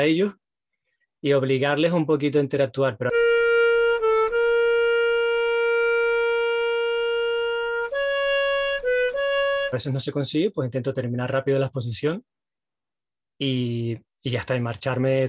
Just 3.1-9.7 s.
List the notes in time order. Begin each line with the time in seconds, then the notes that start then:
3.10 A#4
4.00 A4
4.30 A#4
7.91 C#5
8.82 B4
9.13 C#5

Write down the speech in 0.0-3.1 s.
ellos y obligarles un poquito a interactuar, pero